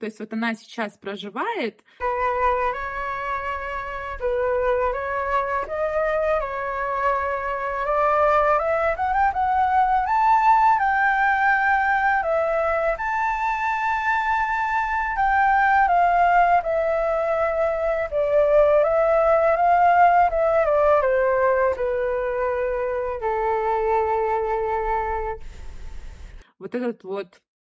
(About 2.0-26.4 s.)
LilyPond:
\new Staff \with { instrumentName = "flute" } { \time 4/4 \tempo 4 = 82 b'4 cis''2 b'4 | cis''4 dis''4 cis''2 | d''4 e''8 fis''16 g''16 fis''4 a''4 | g''2 e''4 a''4~ |
a''2 g''4 f''4 | e''2 d''4 e''4 | f''4 e''8 d''8 c''4 b'4~ | b'4 a'2. | }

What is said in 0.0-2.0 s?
То есть вот она сейчас проживает